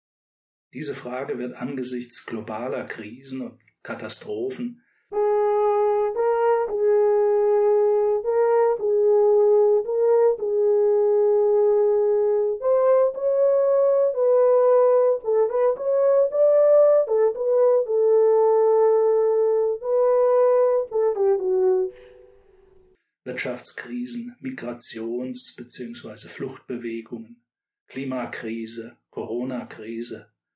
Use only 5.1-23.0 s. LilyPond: \new Staff \with { instrumentName = "horn" } { \time 4/4 \tempo 4 = 114 gis'2 ais'4 gis'4~ | gis'2 ais'4 gis'4~ | gis'4 ais'4 gis'2~ | gis'2~ gis'16 c''4 cis''8.~ |
cis''4~ cis''16 b'2 a'8 b'16~ | b'16 cis''4 d''4. a'8 b'8.~ | b'16 a'2.~ a'8. | b'2 a'8 g'8 fis'4 | }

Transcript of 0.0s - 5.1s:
Diese Frage wird angesichts globaler Krisen und Katastrophen,